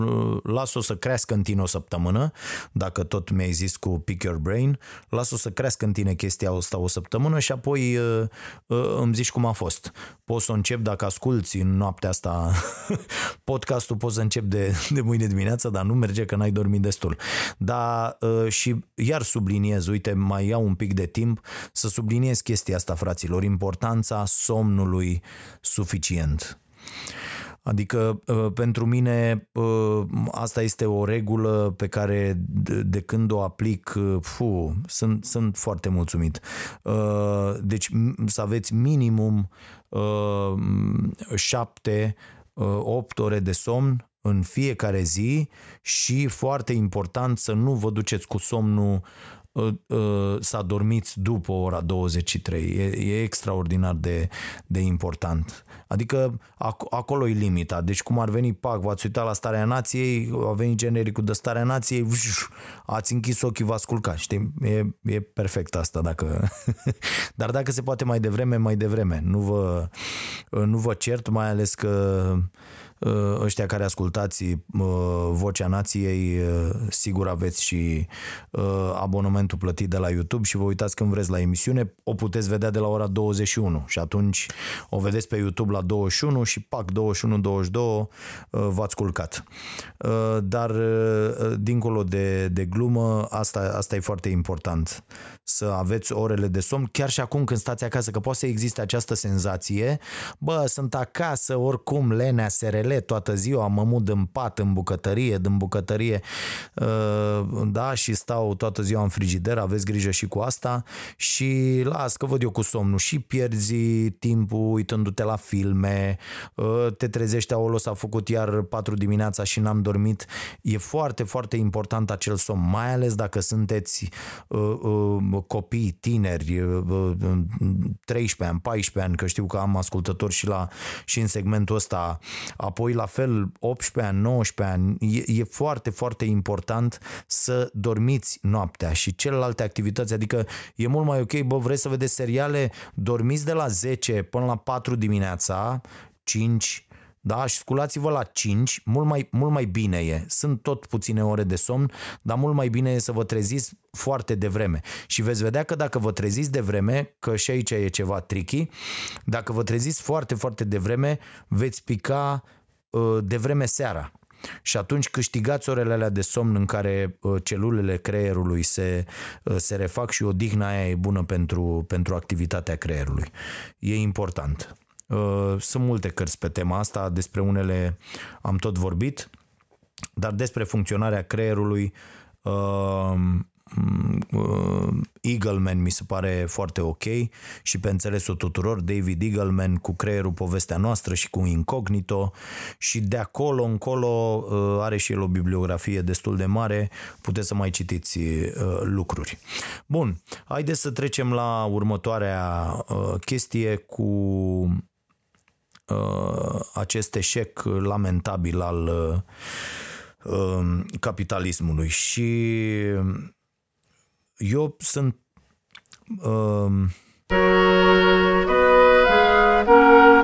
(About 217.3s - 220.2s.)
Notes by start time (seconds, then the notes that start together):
217.30 F#3 F#4 A#4 C#5
218.46 B3 B4 D#5
219.04 G#3 G#4 F5
219.63 A#3 C#4 A#4 F#5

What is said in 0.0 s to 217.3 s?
las-o să crească în tine o săptămână, dacă tot mi-ai zis cu Pick Your Brain, las-o să crească în tine chestia asta o săptămână și apoi îmi zici cum a fost. Poți să o încep dacă asculti în noaptea asta podcastul, poți să încep de, de mâine dimineață, dar nu merge că n-ai dormit destul. Dar și iar subliniez, uite, mai iau un pic de timp să subliniez chestia asta, fraților, importanța somnului suficient. Adică uh, pentru mine uh, asta este o regulă pe care de când o aplic, uh, fu, sunt, sunt foarte mulțumit. Deci să aveți minimum 7 8 ore de somn în fiecare zi și foarte important să nu vă duceți cu somnul uh, uh, să adormiți după ora 23. E, e extraordinar de, de important. Adică acolo e limita. Deci cum ar veni PAC, v-ați uitat la starea nației, a venit genericul de starea nației, ați închis ochii, v-ați culcat. Știi? E, e perfect asta. Dacă... Dar dacă se poate mai devreme, mai devreme. Nu vă, nu vă cert, mai ales că Uh, ăștia care ascultați uh, Vocea Nației, uh, sigur aveți și abonamentul plătit de la YouTube și vă uitați când vreți la emisiune, o puteți vedea de la ora 21 și atunci o vedeți pe YouTube la 21 și pac 21-22 v-ați culcat. Dar dincolo de, de glumă, asta, asta e foarte important, să aveți orele de somn, chiar și acum când stați acasă, că poate să existe această senzație, bă, sunt acasă, oricum, lenea, SRL, pelet toată ziua, mă mut în pat, în bucătărie, din bucătărie, uh, da, și stau toată ziua în frigider, aveți grijă și cu asta și las că văd eu cu somnul și pierzi timpul uitându-te la filme, uh, te trezești, aolo, s-a făcut iar 4 dimineața și n-am dormit. E foarte, foarte important acel somn, mai ales dacă sunteți uh, copii, tineri, 13 ani, 14 ani, că știu că am ascultători și, la, și în segmentul ăsta, apoi apoi la fel 18 ani, 19 ani, e, e foarte, foarte important să dormiți noaptea și celelalte activități, adică e mult mai ok, bă, vreți să vedeți seriale, dormiți de la 10 până la 4 dimineața, 5, da? Și sculați-vă la 5, mult mai, mult mai bine e. Sunt tot puține ore de somn, dar mult mai bine e să vă treziți foarte devreme. Și veți vedea că dacă vă treziți devreme, că și aici e ceva tricky, dacă vă treziți foarte, foarte devreme, veți pica Uh, de vreme seara. Și atunci câștigați orele alea de somn în care uh, celulele creierului se, uh, se refac și odihna aia e bună pentru, pentru activitatea creierului. E important. Sunt multe cărți pe tema asta, despre unele am tot vorbit, dar despre funcționarea creierului Eagleman mi se pare foarte ok și pe înțelesul tuturor, David Eagleman cu creierul povestea noastră și cu Incognito și de acolo încolo uh, are și el o bibliografie destul de mare, puteți să mai citiți uh, lucruri. Bun, haideți să trecem la următoarea uh, chestie cu acest eșec lamentabil al capitalismului și eu sunt uh,